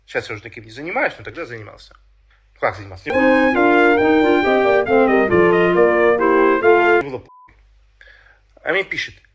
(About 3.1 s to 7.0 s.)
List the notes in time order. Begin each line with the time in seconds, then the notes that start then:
3.10 C4 D#4 C5 G#5
3.51 D4 F4 A#4 F5
3.97 D#4 G5
4.21 D4 F4
4.42 C4 G4 D#5
4.64 A#3 D5
4.85 A3 C4 C5 F5
5.07 G3 A#4 D#5
5.27 F3 F4 A4 D5
5.52 D#5
5.74 A#3 A#4 D5
6.17 E4 G4 C5
6.60 A3 F4 A4 F5